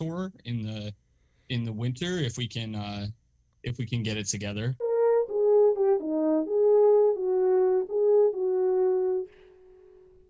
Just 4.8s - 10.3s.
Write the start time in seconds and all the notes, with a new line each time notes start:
4.80 A#4
5.28 G#4
5.75 G4
6.00 D#4
6.46 G#4
7.15 F#4
7.88 G#4
8.33 F#4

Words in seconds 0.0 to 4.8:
tour in the in the winter if we can uh, if we can get it together.